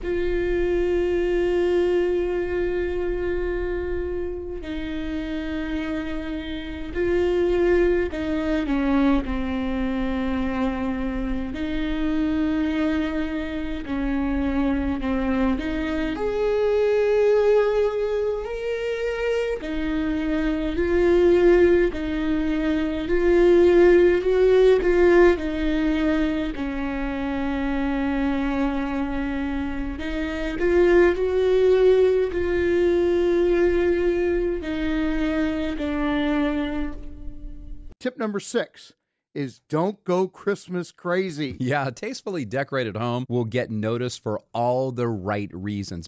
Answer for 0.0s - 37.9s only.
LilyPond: \new Staff \with { instrumentName = "viola" } { \time 4/4 \tempo 4 = 52 f'1 | dis'2 f'4 dis'8 cis'8 | c'2 dis'2 | cis'4 c'8 dis'8 gis'2 |
ais'4 dis'4 f'4 dis'4 | f'4 fis'8 f'8 dis'4 cis'4~ | cis'2 dis'8 f'8 fis'4 | f'2 dis'4 d'4 | }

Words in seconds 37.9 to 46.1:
Tip number six is don't go Christmas crazy. Yeah, a tastefully decorated home will get noticed for all the right reasons.